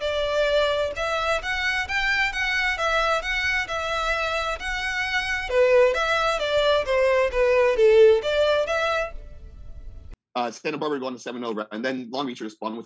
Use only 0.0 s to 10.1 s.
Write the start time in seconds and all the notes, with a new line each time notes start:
0.00 D5
0.96 E5
1.42 F#5
1.88 G5
2.32 F#5
2.77 E5
3.22 F#5
3.67 E5
4.59 F#5
5.49 B4
5.94 E5
6.39 D5
6.85 C5
7.31 B4
7.76 A4
8.22 D5
8.66 E5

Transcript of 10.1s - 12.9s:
uh, Santa Barbara go on a 7 0 run, and then Long Beach respond with